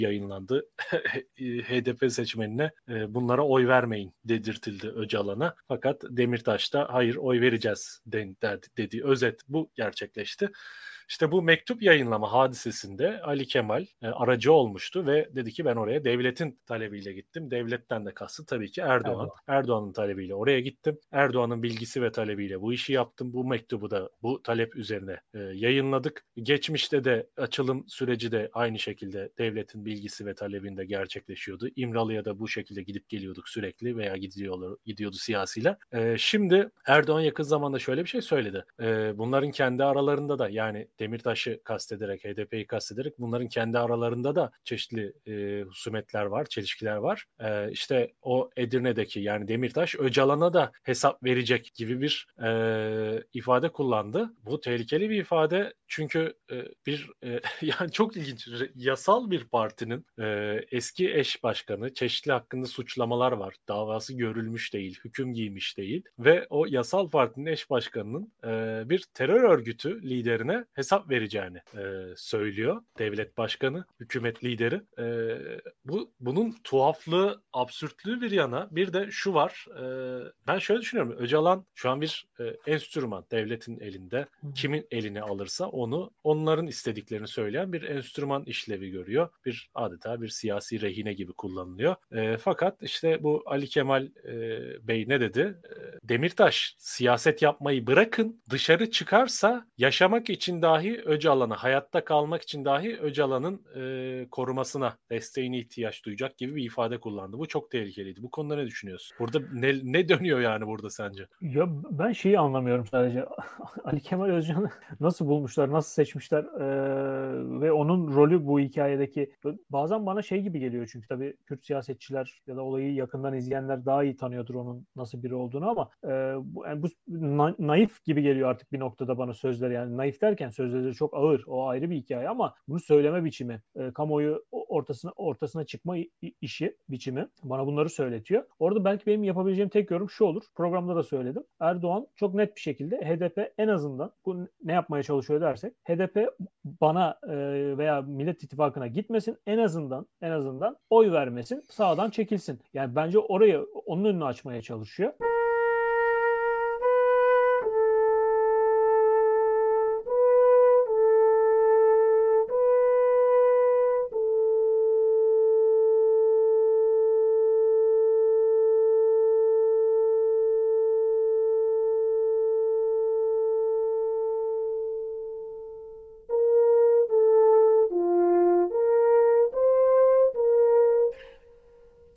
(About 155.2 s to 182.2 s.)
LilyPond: \new Staff \with { instrumentName = "horn" } { \time 4/4 \tempo 4 = 74 ais'2 b'4 a'4~ | a'2 b'4 a'4~ | a'4 b'2 a'4~ | a'1~ |
a'1~ | a'1~ | a'2 ais'4 a'4 | f'4 ais'4 c''4 ais'4 | }